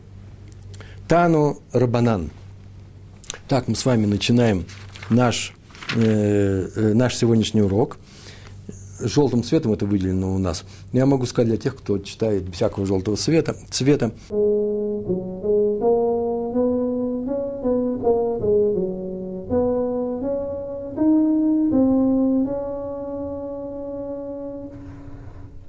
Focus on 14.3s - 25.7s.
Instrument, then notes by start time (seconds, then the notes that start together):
tuba
14.30 G#3
15.06 F#3
15.42 G#3
15.80 A#3
16.53 B3
17.26 C#4
17.62 B3
18.03 A#3
18.40 G#3
18.74 F#3
19.50 B3
20.21 C#4
20.96 D#4
21.71 C4
22.44 C#4